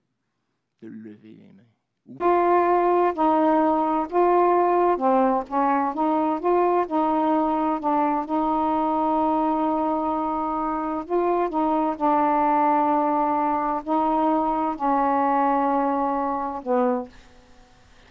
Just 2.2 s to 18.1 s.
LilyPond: \new Staff \with { instrumentName = "saxophone" } { \time 4/4 \tempo 4 = 129 f'2 dis'2 | f'2 c'4 cis'4 | dis'4 f'4 dis'2 | d'4 dis'2.~ |
dis'2. f'4 | dis'4 d'2.~ | d'4 dis'2 cis'4~ | cis'2. b4 | }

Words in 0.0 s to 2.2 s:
De lever les mains. Ou